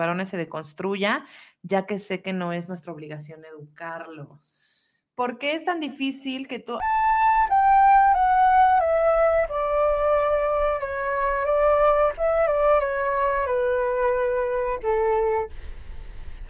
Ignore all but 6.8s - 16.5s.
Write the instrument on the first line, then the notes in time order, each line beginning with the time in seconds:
flute
6.80 A5
7.49 G5
8.14 F#5
8.80 E5
9.49 D5
10.80 C#5
11.45 D5
12.17 E5
12.47 D5
12.79 C#5
13.46 B4
14.82 A4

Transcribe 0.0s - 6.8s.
varones se deconstruya? Ya que sé que no es nuestra obligación educarlos. ¿Por qué es tan difícil que tú...